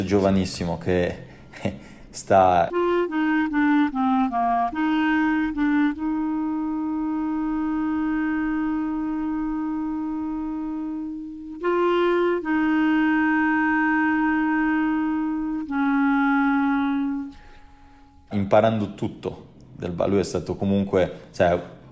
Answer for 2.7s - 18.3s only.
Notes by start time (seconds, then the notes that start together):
2.70 F4
3.08 D#4
3.49 D4
3.91 C4
4.29 A#3
4.72 D#4
5.53 D4
5.93 D#4
11.60 F4
12.41 D#4
15.66 C#4